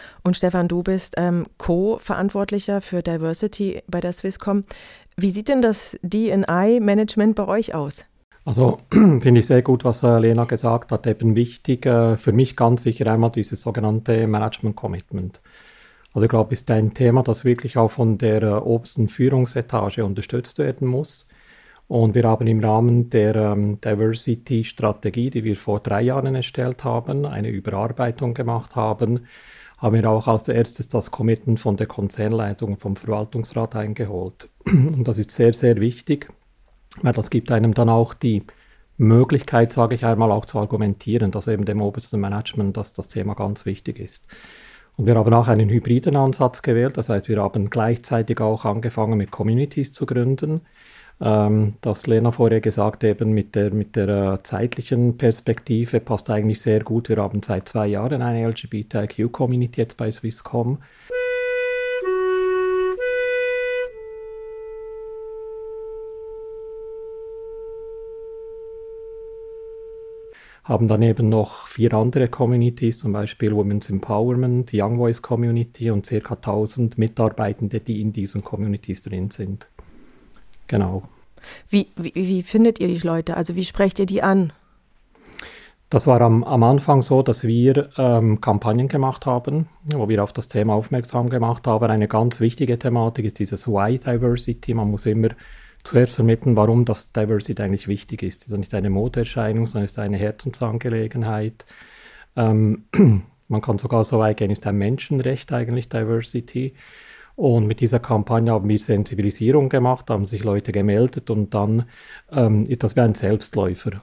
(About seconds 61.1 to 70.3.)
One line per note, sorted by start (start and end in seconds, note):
61.10 62.02 B4
62.02 62.94 F#4
62.97 63.88 B4
63.88 70.33 A4